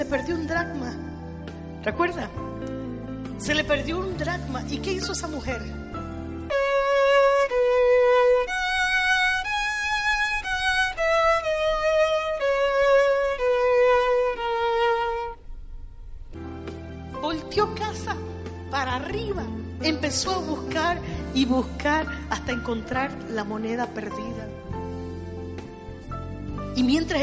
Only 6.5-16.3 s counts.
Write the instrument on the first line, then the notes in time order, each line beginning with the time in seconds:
violin
6.50 C#5
7.49 B4
8.46 F#5
9.44 G#5
10.43 F#5
10.97 E5
11.42 D#5
12.39 C#5
13.38 B4
14.35 A#4